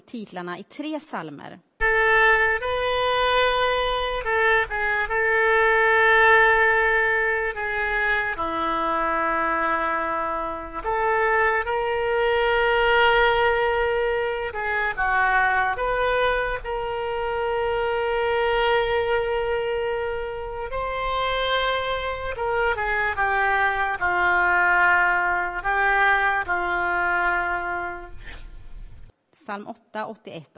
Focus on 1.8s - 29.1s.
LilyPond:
\new Staff \with { instrumentName = "oboe" } { \time 4/4 \tempo 4 = 73 a'4 b'2 a'8 gis'8 | a'2. gis'4 | e'2. a'4 | ais'2.~ ais'8 gis'8 |
fis'4 b'4 ais'2~ | ais'2. c''4~ | c''4 ais'8 gis'8 g'4 f'4~ | f'4 g'4 f'2 | }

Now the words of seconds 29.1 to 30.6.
Psalm 8, 81